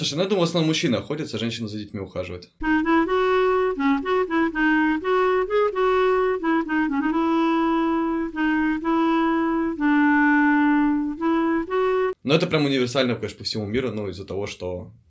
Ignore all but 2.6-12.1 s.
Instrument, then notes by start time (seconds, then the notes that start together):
clarinet
2.61 D#4
2.83 E4
3.05 F#4
3.76 C#4
4.02 F#4
4.27 E4
4.52 D#4
5.00 F#4
5.46 G#4
5.72 F#4
6.39 E4
6.65 D#4
6.88 C#4
7.00 D#4
7.11 E4
8.32 D#4
8.81 E4
9.76 D4
11.17 E4
11.67 F#4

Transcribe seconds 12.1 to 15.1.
Но это прям универсально, конечно, по всему миру, ну, из-за того, что